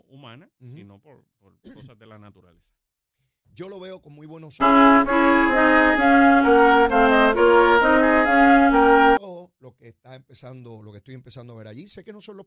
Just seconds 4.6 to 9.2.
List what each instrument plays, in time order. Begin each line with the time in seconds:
4.60 bassoon C#3, clarinet C#4, oboe E4, flute G#4
5.04 bassoon C#4, clarinet E4, oboe G#4, flute C#5
5.47 bassoon C4, flute D#5
5.54 clarinet D#4
5.97 bassoon C#4, clarinet C#4, flute F5
6.43 bassoon A#3, oboe A#4, flute F#5
6.89 bassoon A3, clarinet C4, oboe C5, flute F5
7.09 flute D#5
7.33 bassoon A#3, clarinet F4, oboe A#4, flute C#5
7.80 bassoon C4, clarinet D#4, flute D#5
8.01 oboe G#4
8.25 bassoon C#4, clarinet C#4, flute F5
8.71 bassoon A#3, oboe A#4, flute G5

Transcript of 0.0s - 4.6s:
humana, sino por, por cosas de la naturaleza. Yo lo veo con muy buenos